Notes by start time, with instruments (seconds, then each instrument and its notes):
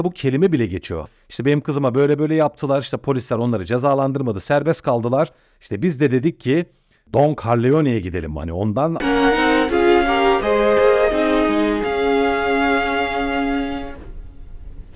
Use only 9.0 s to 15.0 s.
9.00 cello A#3, viola C#4, violin A#4 F#5
9.31 cello C4, viola D#4
9.69 cello C#4, viola F4, violin G#4 F5
10.07 viola G4, violin A#4
10.41 cello G#3, viola G#4, violin C5 D#5
10.79 cello A#3
11.10 cello C4, viola D#4, violin G#4
11.47 cello G#3
11.82 cello C#4, viola C#4, violin F5